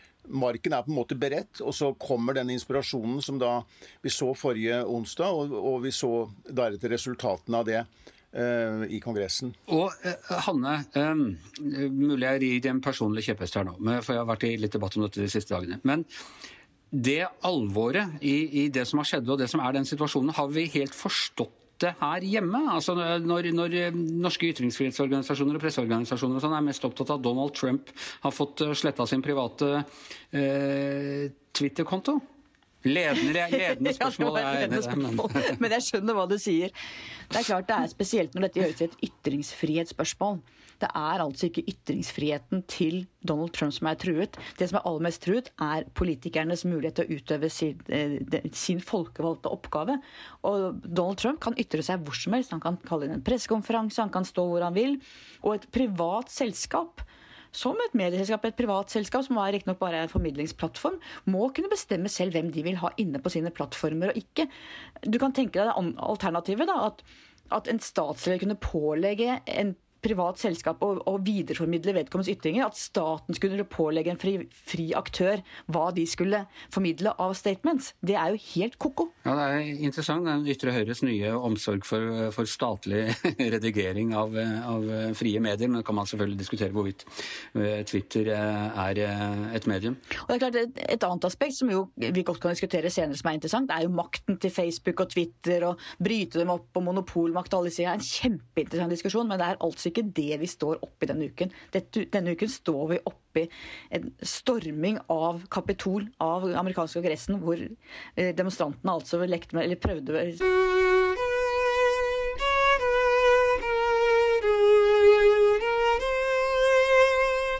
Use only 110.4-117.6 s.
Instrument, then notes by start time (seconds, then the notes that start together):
violin
110.40 F#4
111.16 B4
112.38 C#5
112.79 B4
113.61 A#4
114.41 G#4
115.60 A#4
115.99 C5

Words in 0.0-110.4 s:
marken er på en måte beredt, og så kommer den inspirasjonen som da vi så forrige onsdag, og, og vi så deretter resultatene av det uh, i Kongressen. Og uh, Hanne, um, mulig jeg rir en personlig kjepphest her nå, for jeg har vært i litt debatt om dette de siste dagene. men det alvoret i, i, det som har skjedd og det som er den situasjonen, har vi helt forstått det her hjemme? Altså når, når norske ytringsfrihetsorganisasjoner og presseorganisasjoner og sånn er mest opptatt av at Donald Trump har fått eh, sletta sin private eh, Twitter-konto? Ledende, ledende spørsmål. ja, ledende spørsmål. Men jeg skjønner hva du sier. Det er klart det er spesielt når dette gjøres til et ytringsfrihetsspørsmål. Det er altså ikke ytringsfriheten til Donald Trump som er truet. Det som er aller mest truet, er politikernes mulighet til å utøve sin, eh, sin folkevalgte oppgave. Og Donald Trump kan ytre seg hvor som helst. Han kan kalle inn en pressekonferanse, han kan stå hvor han vil. Og et privat selskap som et medieselskap, et privat selskap, som riktignok bare er en formidlingsplattform, må kunne bestemme selv hvem de vil ha inne på sine plattformer og ikke. Du kan tenke deg alternativet, da, at, at en statsleder kunne pålegge en privat selskap å, å videreformidle vedkommendes ytringer. At staten skulle pålegge en fri, fri, aktør hva de skulle formidle av statements. Det er jo helt ko-ko. Ja, Det er interessant. Den ytre høyres nye omsorg for, for statlig redigering av, av, frie medier. Men kan man selvfølgelig diskutere hvorvidt eh, Twitter eh, er eh, et medium. Og det er klart, Et, et annet aspekt som jo vi godt kan diskutere senere som er interessant, det er jo makten til Facebook og Twitter og bryte dem opp og monopolmakt og alle sier. Det er en kjempeinteressant diskusjon, men det er altså altså ikke det vi står oppi denne uken. Dette, denne uken står vi oppi en storming av Kapitol, av amerikanske kongressen, hvor eh, demonstrantene altså lekte med, eller prøvde,